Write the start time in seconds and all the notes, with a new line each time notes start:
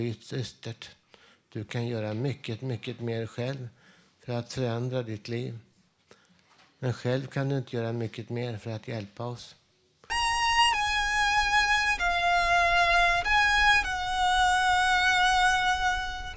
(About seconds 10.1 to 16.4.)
10.10 A#5
10.73 G#5
11.99 F5
13.24 G#5
13.84 F#5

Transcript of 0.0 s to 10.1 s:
ystert. Du kan göra mycket, mycket mer själv för att förändra ditt liv. Men själv kan du inte göra mycket mer för att hjälpa oss.